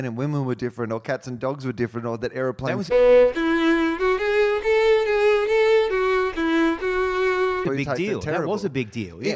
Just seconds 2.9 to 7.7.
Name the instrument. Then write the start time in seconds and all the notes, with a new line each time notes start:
violin
2.90 B3
3.35 E4
3.99 F#4
4.18 G#4
4.63 A4
5.05 G#4
5.47 A4
5.90 F#4
6.35 E4
6.80 F#4